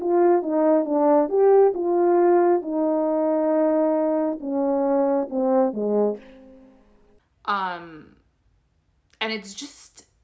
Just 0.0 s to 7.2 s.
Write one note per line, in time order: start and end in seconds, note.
0.00 0.42 F4
0.42 0.85 D#4
0.85 1.29 D4
1.29 1.73 G4
1.74 2.62 F4
2.62 4.38 D#4
4.40 5.28 C#4
5.29 5.73 C4
5.73 6.17 G#3